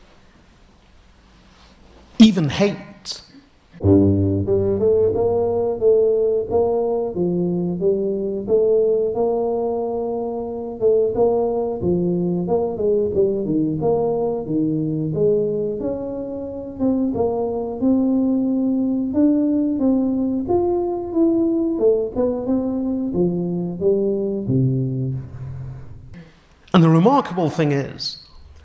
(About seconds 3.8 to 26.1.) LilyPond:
\new Staff \with { instrumentName = "tuba" } { \time 4/4 \tempo 4 = 90 g,4 g8 a8 ais4 a4 | ais4 f4 g4 a4 | ais2~ ais8 a8 ais4 | f4 ais8 gis8 g8 dis8 ais4 |
dis4 gis4 cis'4. c'8 | ais4 c'2 d'4 | c'4 f'4 e'4 a8 b8 | c'4 f4 g4 c4 | }